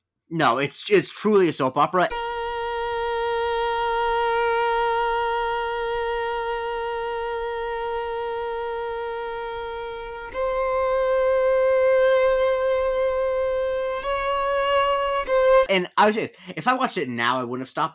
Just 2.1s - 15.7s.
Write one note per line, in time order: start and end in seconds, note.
2.10 10.31 A#4
10.33 14.03 C5
14.03 15.26 C#5
15.27 15.66 C5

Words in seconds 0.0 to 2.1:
No, it's it's truly a soap opera.